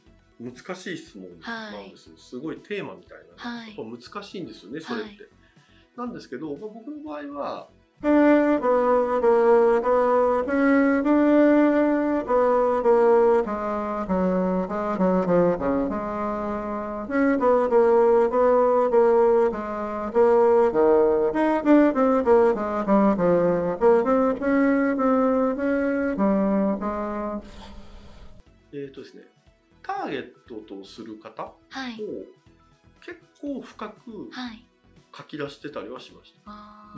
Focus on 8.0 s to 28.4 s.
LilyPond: \new Staff \with { instrumentName = "bassoon" } { \time 4/4 \tempo 4 = 99 d'4 b4 ais4 b4 | cis'4 d'2 b4 | ais4 gis4 fis4 gis8 fis8 | f8 cis8 gis2 cis'8 b8 |
ais4 b4 ais4 gis4 | ais4 dis4 dis'8 d'8 c'8 ais8 | gis8 g8 f4 ais8 c'8 cis'4 | c'4 cis'4 g4 gis4 | }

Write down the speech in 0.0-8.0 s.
難しい質問なんですよ。すごいテーマみたいな。はいやっぱ難しいんですよね、それって。はいなんですけど、まあ、僕の場合は、